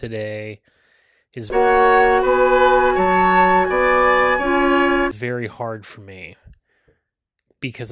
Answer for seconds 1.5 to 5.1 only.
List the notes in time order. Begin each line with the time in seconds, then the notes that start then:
1.50 A#3 F#4 C#5 F#5
2.21 B3 B4 G#5
2.94 F#3 C#5 A5
3.64 B3 D5 G#5
4.37 C#4 F4 C#5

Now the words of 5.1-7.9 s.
very hard for me because